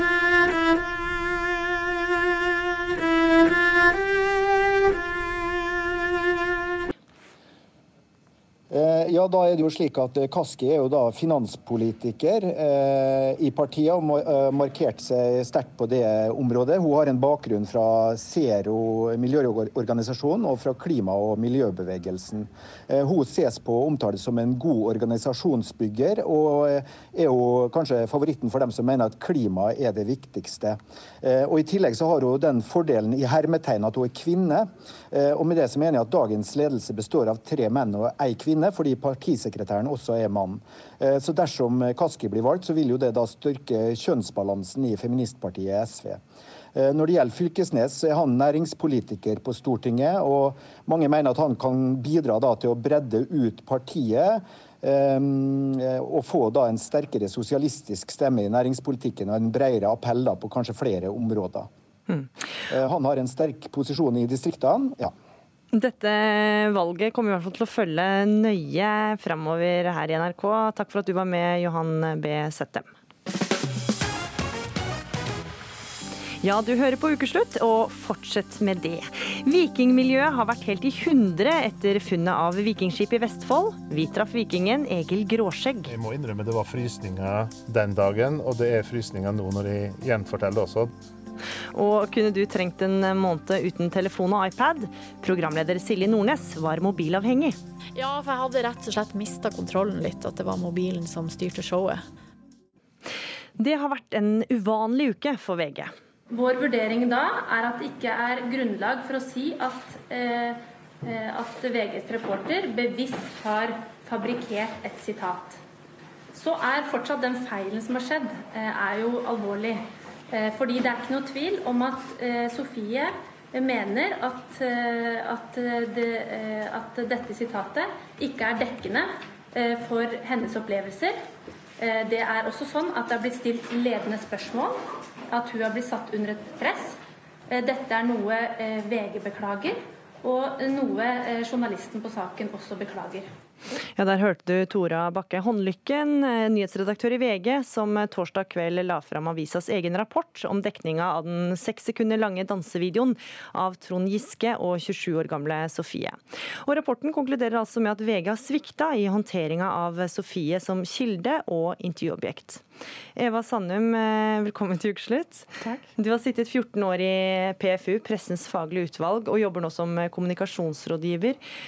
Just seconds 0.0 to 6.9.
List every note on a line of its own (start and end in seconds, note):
0.00 0.49 F4
0.51 0.76 E4
0.76 2.97 F4
2.99 3.48 E4
3.48 3.93 F4
3.93 4.91 G4
4.92 6.89 F4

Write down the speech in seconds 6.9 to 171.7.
Eh, ja, da er det jo slik at eh, Kaski er jo da finanspolitiker eh, i partiet og har markert seg sterkt på det området. Hun har en bakgrunn fra Zero miljøorganisasjon og fra klima- og miljøbevegelsen. Hun ses på og omtales som en god organisasjonsbygger, og er jo kanskje favoritten for dem som mener at klima er det viktigste. Og I tillegg så har hun den fordelen i hermetegn at hun er kvinne. Og med det så mener jeg at dagens ledelse består av tre menn og ei kvinne kvinne, fordi partisekretæren også er mann. Eh, så dersom Kaski blir valgt, så vil jo det da styrke kjønnsbalansen i feministpartiet SV. Eh, når det gjelder Fylkesnes, så er han næringspolitiker på Stortinget, og mange mener at han kan bidra da til å bredde ut partiet. Og få da en sterkere sosialistisk stemme i næringspolitikken og en bredere appell på kanskje flere områder. Mm. Han har en sterk posisjon i distriktene. ja. Dette valget kommer i hvert fall til å følge nøye fremover her i NRK. Takk for at du var med, Johan B. Settem. Ja, du hører på Ukeslutt, og fortsett med det. Vikingmiljøet har vært helt i hundre etter funnet av vikingskip i Vestfold. Vi traff vikingen Egil Gråskjegg. Jeg må innrømme det var frysninger den dagen, og det er frysninger nå når jeg gjenforteller også. Og kunne du trengt en måned uten telefon og iPad? Programleder Silje Nordnes var mobilavhengig. Ja, for jeg hadde rett og slett mista kontrollen litt, at det var mobilen som styrte showet. Det har vært en uvanlig uke for VG. Vår vurdering da er at det ikke er grunnlag for å si at, eh, eh at VGs reporter bevisst har fabrikkert et sitat. Så er fortsatt den feilen som har skjedd, eh, er jo alvorlig. Eh, fordi det er ikke noe tvil om at eh, Sofie mener at, eh, at, det, at dette sitatet ikke er dekkende for hennes opplevelser. Det er også sånn at det har blitt stilt ledende spørsmål, at hun har blitt satt under et press. Dette er noe VG beklager, og noe journalisten på saken også beklager. Ja, Der hørte du Tora Bakke Håndlykken, eh, nyhetsredaktør i VG, som torsdag kveld la fram avisas egen rapport om dekninga av den seks sekunder lange dansevideoen av Trond Giske og 27 år gamle Sofie. Og Rapporten konkluderer altså med at VG har svikta i håndteringa av Sofie som kilde og intervjuobjekt. Eva Sandum, eh, velkommen til ukeslutt. Takk. Du har sittet 14 år i PFU, Pressens faglige utvalg, og jobber nå som kommunikasjonsrådgiver.